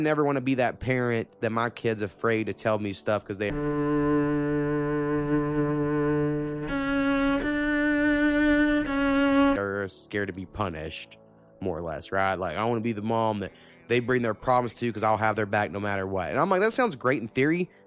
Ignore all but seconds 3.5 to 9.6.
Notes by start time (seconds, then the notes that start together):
3.50 D3
6.69 C#4
7.42 D4
8.86 C#4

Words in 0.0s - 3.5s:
never want to be that parent that my kid's afraid to tell me stuff because they